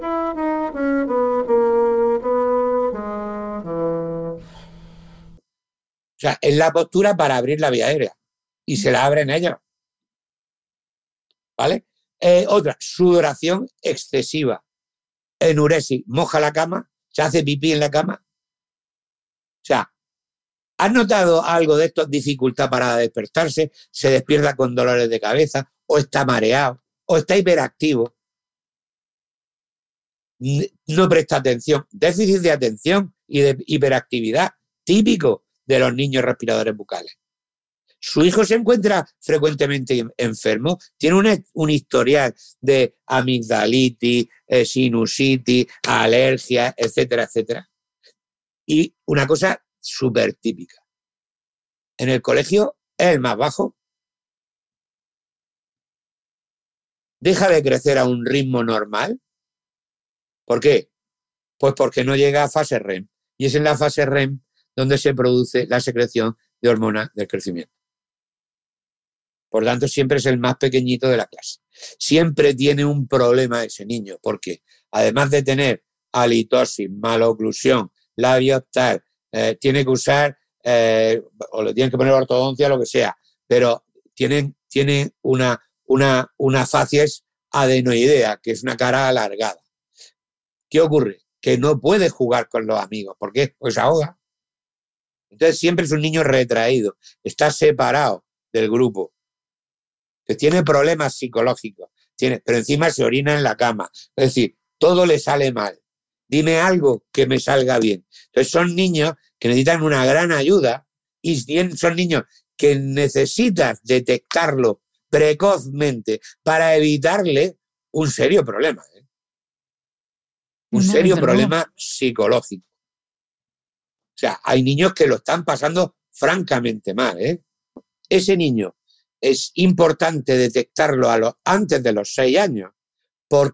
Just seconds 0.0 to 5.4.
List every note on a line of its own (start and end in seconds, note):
0.00 0.35 E4
0.35 0.71 D#4
0.73 1.06 C#4
1.06 1.43 B3
1.47 2.20 A#3
2.21 2.92 B3
2.92 3.63 G#3
3.63 4.36 E3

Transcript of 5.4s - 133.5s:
O sea, es la postura para abrir la vía aérea. Y se la abren ellos. ¿Vale? Eh, otra, sudoración excesiva. Enuresis, moja la cama, se hace pipí en la cama o sea, ¿has notado algo de esto? Dificultad para despertarse, se despierta con dolores de cabeza, o está mareado, o está hiperactivo. No presta atención. Déficit de atención y de hiperactividad típico de los niños respiradores bucales. Su hijo se encuentra frecuentemente enfermo, tiene un, historial de amigdalitis, eh, sinusitis, alergias, etcétera, etcétera. Y una cosa súper típica. En el colegio es el más bajo. Deja de crecer a un ritmo normal. ¿Por qué? Pues porque no llega a fase REM. Y es en la fase REM donde se produce la secreción de hormonas del crecimiento. Por tanto, siempre es el más pequeñito de la clase. Siempre tiene un problema ese niño, porque además de tener halitosis, maloclusión, labios, tal. Eh, tiene que usar, eh, o le tienen que poner ortodoncia, lo que sea, pero tienen, tienen una, una, una facies adenoidea, que es una cara alargada. ¿Qué ocurre? Que no puede jugar con los amigos. ¿Por qué? Pues ahoga. Entonces siempre es un niño retraído, está separado del grupo, que tiene problemas psicológicos, tiene, pero encima se orina en la cama. Es decir, todo le sale mal dime algo que me salga bien. Entonces son niños que necesitan una gran ayuda y son niños que necesitas detectarlo precozmente para evitarle un serio problema. ¿eh? Un serio problema psicológico. O sea, hay niños que lo están pasando francamente mal. ¿eh? Ese niño es importante detectarlo a los, antes de los seis años. ¿Por